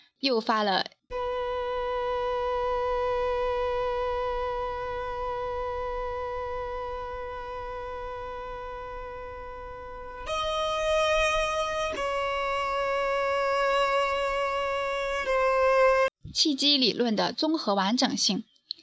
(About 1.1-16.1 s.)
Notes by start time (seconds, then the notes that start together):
1.10 B4
10.26 D#5
11.95 C#5
15.26 C5